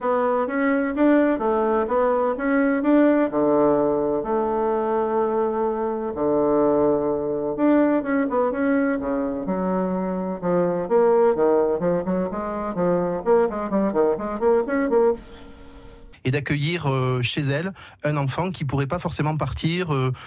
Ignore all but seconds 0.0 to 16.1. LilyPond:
\new Staff \with { instrumentName = "bassoon" } { \time 4/4 \tempo 4 = 127 b4 cis'4 d'4 a4 | b4 cis'4 d'4 d4~ | d4 a2.~ | a4 d2. |
d'4 cis'8 b8 cis'4 cis4 | fis2 f4 ais4 | dis4 f8 fis8 gis4 f4 | ais8 gis8 g8 dis8 gis8 ais8 cis'8 ais8 | }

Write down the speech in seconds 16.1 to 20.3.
et d'accueillir euh, chez elles un enfant qui pourrait pas forcément partir euh,